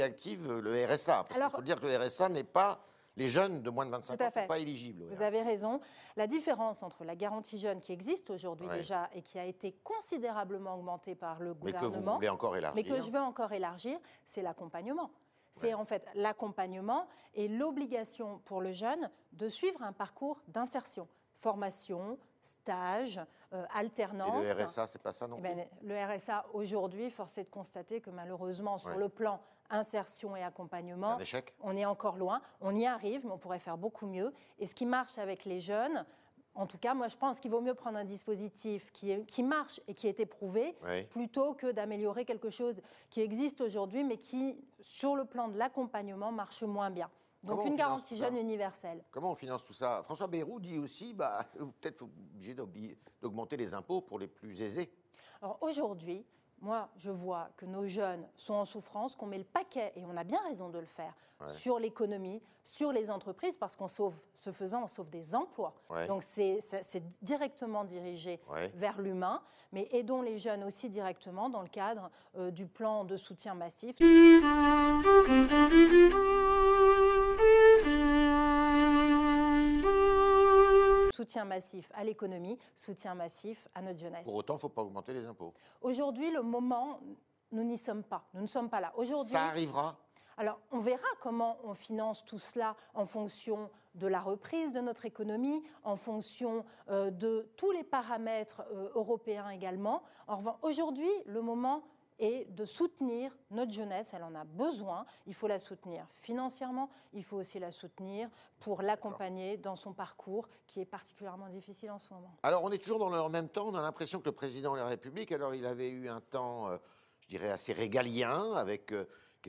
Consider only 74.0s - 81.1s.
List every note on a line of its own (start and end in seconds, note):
74.01 74.41 E4
74.41 75.04 D4
75.04 75.25 G4
75.26 75.47 C4
75.50 75.70 D4
75.70 75.89 E4
75.89 76.10 F4
76.11 77.38 G4
77.38 77.80 A4
77.84 79.83 D4
79.83 81.09 G4